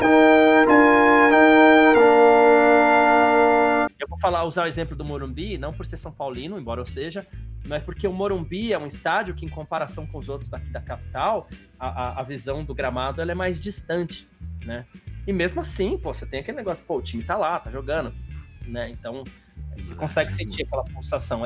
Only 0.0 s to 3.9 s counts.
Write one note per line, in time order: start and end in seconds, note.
0.00 0.65 D#4
0.00 0.66 D#4
0.00 3.87 A#4
0.00 0.66 G5
0.66 1.32 D4
0.66 1.30 F4
0.66 1.31 G#5
1.30 1.94 D#4
1.30 1.94 G5
1.94 3.87 A#3
1.94 3.87 D4
1.94 3.87 F5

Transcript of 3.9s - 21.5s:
Eu vou falar, usar o exemplo do Morumbi, não por ser São Paulino, embora eu seja, mas porque o Morumbi é um estádio que, em comparação com os outros daqui da capital, a, a, a visão do gramado ela é mais distante, né? E mesmo assim, pô, você tem aquele negócio, pô, o time tá lá, tá jogando, né? Então, você consegue sentir aquela pulsação.